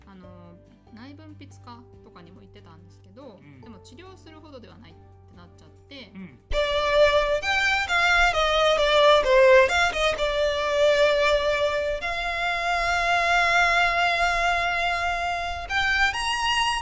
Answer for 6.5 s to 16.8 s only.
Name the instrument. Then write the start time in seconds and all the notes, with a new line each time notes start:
violin
6.52 D5
7.41 G5
7.87 F5
8.33 D#5
8.77 D5
9.24 C5
9.69 F5
9.92 D#5
10.18 D5
12.00 F5
15.69 G5
16.13 A#5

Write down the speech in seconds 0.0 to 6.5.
あの内分泌科とかにも行ってたんですけど、うん。でも治療するほどではないってなっちゃって、うん。